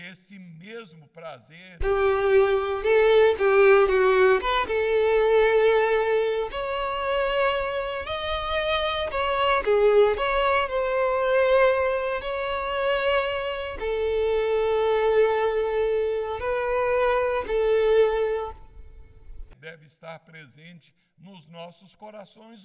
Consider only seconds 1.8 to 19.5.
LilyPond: \new Staff \with { instrumentName = "violin" } { \time 4/4 \tempo 4 = 115 g'2 a'4 g'4 | fis'4 b'8 a'2~ a'8~ | a'4 cis''2. | dis''2 cis''4 gis'4 |
cis''4 c''2. | cis''2. a'4~ | a'1 | b'2 a'2 | }